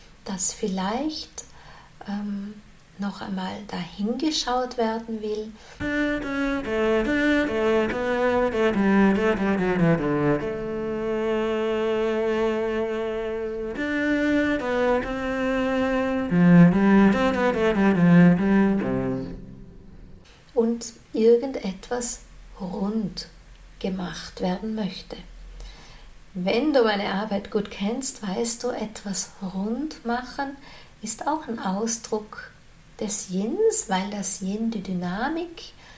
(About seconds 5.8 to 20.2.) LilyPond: \new Staff \with { instrumentName = "cello" } { \time 4/4 \tempo 4 = 143 d'4 cis'4 a4 d'4 | a4 b4. a8 g4 | a8 g8 fis8 e8 d4 a4~ | a1~ |
a2. d'4~ | d'4 b4 c'2~ | c'4 f4 g4 c'8 b8 | a8 g8 f4 g4 c4 | }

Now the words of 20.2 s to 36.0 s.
und irgendetwas rund gemacht werden möchte. Wenn du meine Arbeit gut kennst, weißt du, etwas rund machen ist auch ein Ausdruck des Yins, weil das Yin die Dynamik